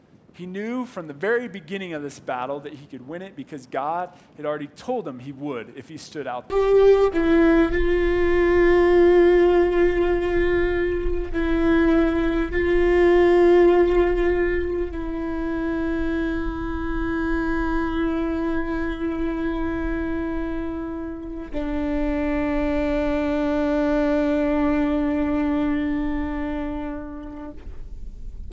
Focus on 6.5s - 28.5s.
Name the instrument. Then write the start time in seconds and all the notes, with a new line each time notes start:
viola
6.50 G4
7.13 E4
7.72 F4
11.32 E4
12.51 F4
14.91 E4
21.52 D4